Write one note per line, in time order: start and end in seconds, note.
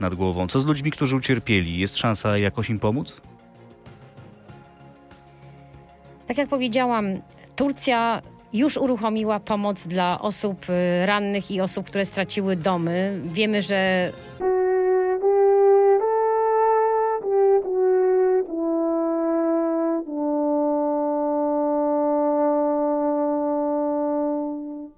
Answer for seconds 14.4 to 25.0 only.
14.40 15.20 F#4
15.20 16.00 G4
16.00 17.21 A4
17.22 17.62 G4
17.64 18.45 F#4
18.48 20.06 E4
20.06 24.92 D4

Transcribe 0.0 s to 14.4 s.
nad głową? Co z ludźmi, którzy ucierpieli? Jest szansa jakoś im pomóc? Tak jak powiedziałam, Turcja już uruchomiła pomoc dla osób e, rannych i osób, które straciły domy. Wiemy, że